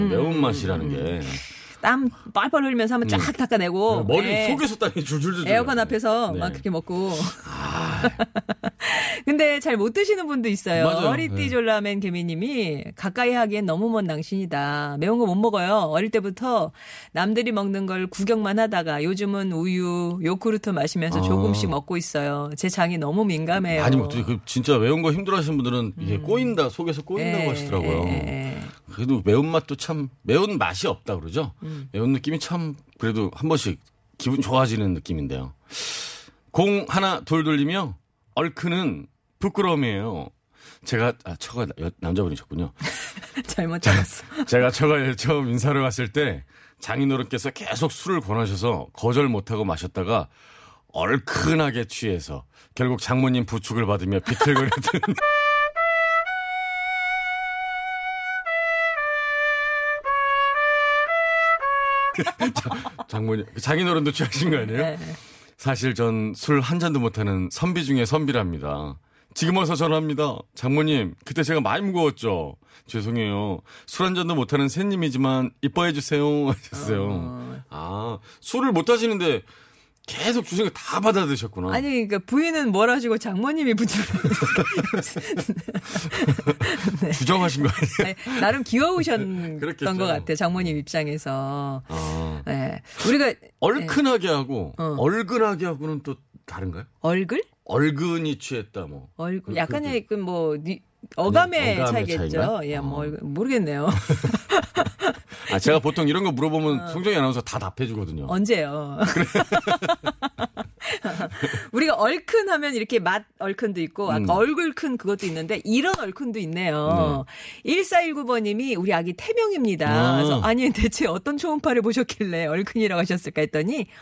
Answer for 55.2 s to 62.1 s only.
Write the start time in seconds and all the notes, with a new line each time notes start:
55.20 D5
55.75 E5
56.25 F#5
58.45 E5
58.96 D5
60.04 C#5
60.54 D5
61.07 E5
61.60 C#5